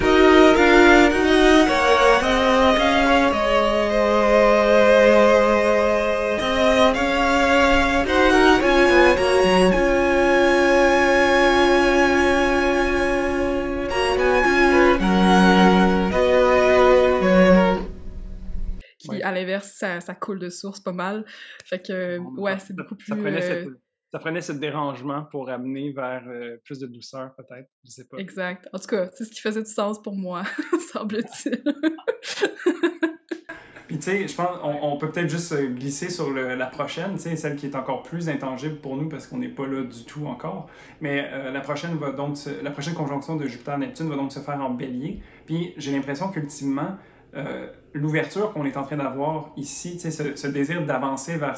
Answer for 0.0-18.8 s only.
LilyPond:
<<
  \new Staff \with { instrumentName = "violin" } { \time 4/4 \tempo 4 = 108 dis''4 f''4 fis''2~ | fis''4 f''4 dis''2~ | dis''1~ | dis''8 f''2 fis''4 gis''8~ |
gis''8 ais''4 gis''2~ gis''8~ | gis''1~ | gis''4 ais''8 gis''4. fis''4~ | fis''4 dis''2 cis''4 | }
  \new Staff \with { instrumentName = "violin" } { \time 4/4 ais'2~ ais'16 dis''8. cis''4 | dis''4. cis''4. c''4~ | c''2.~ c''8 dis''8~ | dis''8 cis''2 c''8 ais'8 cis''8~ |
cis''1~ | cis''1~ | cis''2~ cis''8 b'8 ais'4~ | ais'4 b'2~ b'8 ais'8 | }
  \new Staff \with { instrumentName = "viola" } { \time 4/4 fis'4 f'4 fis'4 ais'4 | gis'1~ | gis'1~ | gis'2~ gis'8 fis'4 f'8~ |
f'8 fis'4 f'2~ f'8~ | f'1~ | f'4 fis'4 f'4 cis'4~ | cis'4 fis'2. | }
  \new Staff \with { instrumentName = "cello" } { \time 4/4 dis'4 d'4 dis'4 ais4 | c'4 cis'4 gis2~ | gis2.~ gis8 c'8~ | c'8 cis'2 dis'4 cis'8 |
b8 ais8 fis8 cis'2~ cis'8~ | cis'1~ | cis'4 ais8 b8 cis'4 fis4~ | fis4 b2 fis4 | }
>>